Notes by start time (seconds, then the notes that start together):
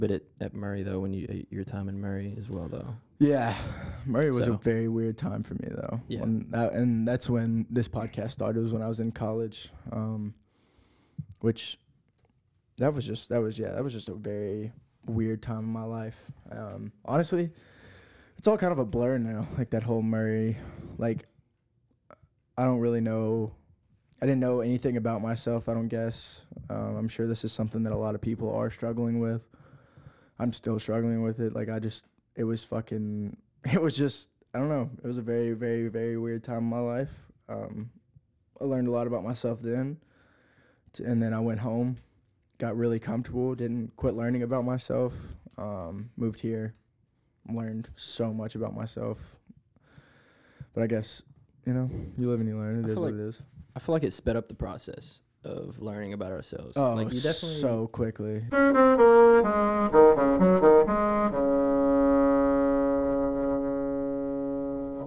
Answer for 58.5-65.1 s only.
58.51 C#4
58.73 C4
58.97 A#3
59.42 G#3
59.92 D#3
60.15 C#3
60.38 F#3
60.60 D#3
60.86 G#3
61.30 C#3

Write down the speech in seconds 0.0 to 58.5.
bit at, at Murray though, when you your time in Murray as well though. yeah, Murray was So- a very weird time for me though. Yeah. and, that, and that's when this podcast started. Was when I was in college, um, which that was just that was yeah that was just a very weird time in my life. Um, honestly, it's all kind of a blur now. Like that whole Murray, like I don't really know. I didn't know anything about myself. I don't guess. Um, I'm sure this is something that a lot of people are struggling with. I'm still struggling with it. Like I just, it was fucking. It was just. I don't know. It was a very, very, very weird time in my life. Um, I learned a lot about myself then, and then I went home, got really comfortable. Didn't quit learning about myself. Um, moved here, learned so much about myself. But I guess you know, you live and you learn. It I is what like it is. I feel like it sped up the process of learning about ourselves. Oh, like you definitely so quickly.